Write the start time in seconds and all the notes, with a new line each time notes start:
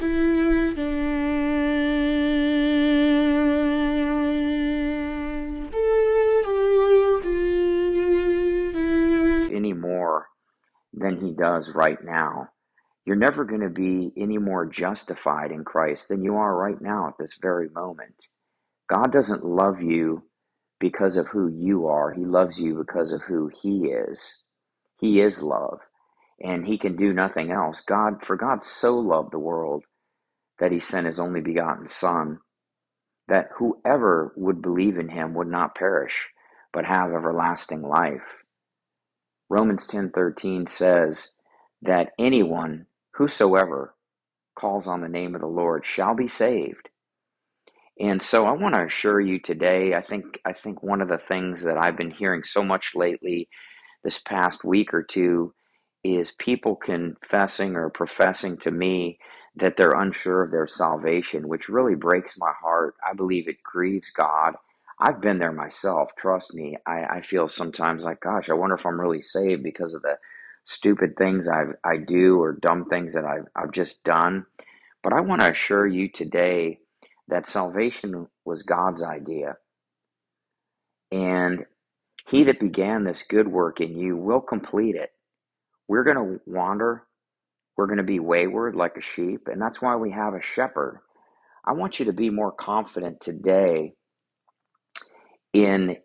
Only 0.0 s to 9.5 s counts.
0.00 E4
0.75 D4
5.72 A4
6.43 G4
7.23 F4
8.74 E4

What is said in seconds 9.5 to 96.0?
any more than he does right now. You're never going to be any more justified in Christ than you are right now at this very moment. God doesn't love you because of who you are. He loves you because of who he is. He is love and he can do nothing else. God, for God so loved the world that he sent his only begotten son that whoever would believe in him would not perish but have everlasting life. Romans 10:13 says that anyone whosoever calls on the name of the Lord shall be saved. And so I want to assure you today, I think I think one of the things that I've been hearing so much lately this past week or two is people confessing or professing to me that they're unsure of their salvation, which really breaks my heart. I believe it grieves God. I've been there myself. Trust me. I, I feel sometimes like, gosh, I wonder if I'm really saved because of the stupid things I've I do or dumb things that I've I've just done. But I want to assure you today that salvation was God's idea. And he that began this good work in you will complete it. We're going to wander. We're going to be wayward like a sheep. And that's why we have a shepherd. I want you to be more confident today in